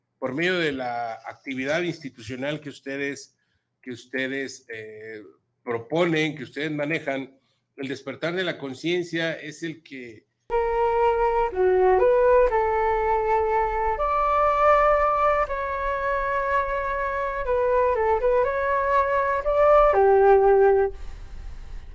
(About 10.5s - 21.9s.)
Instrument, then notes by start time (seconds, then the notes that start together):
flute
10.50 A#4
11.52 F#4
11.99 B4
12.50 A4
13.97 D5
15.47 C#5
17.45 B4
17.95 A4
18.20 B4
18.44 C#5
19.44 D5
19.93 G4